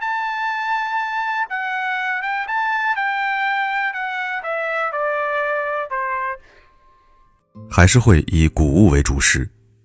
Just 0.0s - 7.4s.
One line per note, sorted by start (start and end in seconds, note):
0.00 1.48 A5
1.49 2.22 F#5
2.22 2.46 G5
2.47 2.95 A5
2.95 3.93 G5
3.93 4.42 F#5
4.42 4.92 E5
4.92 5.90 D5
5.90 6.39 C5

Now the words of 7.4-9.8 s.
还是会以谷物为主食，